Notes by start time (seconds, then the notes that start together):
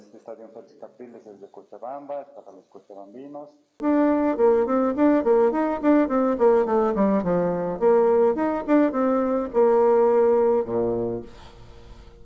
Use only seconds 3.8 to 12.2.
3.80 D4
4.37 A#3
4.65 C4
4.95 D4
5.23 A#3
5.51 D#4
5.81 D4
6.08 C4
6.38 A#3
6.65 A3
6.95 G3
7.22 F3
7.79 A#3
8.35 D#4
8.67 D4
8.91 C4
9.53 A#3
10.64 A#2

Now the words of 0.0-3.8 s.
este estadio Félix Capriles es de Cochabamba, es para los cochabambinos.